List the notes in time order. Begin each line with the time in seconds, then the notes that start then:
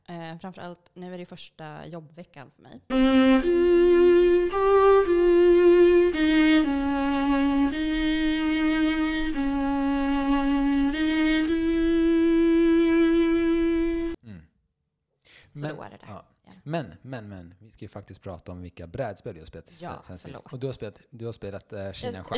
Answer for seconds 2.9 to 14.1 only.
2.90 C4
3.42 F4
4.51 G4
5.05 F4
6.13 D#4
6.64 C#4
7.71 D#4
9.34 C#4
10.93 D#4
11.47 E4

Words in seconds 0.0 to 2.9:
Eh, framförallt, nu är det första jobbveckan för mig.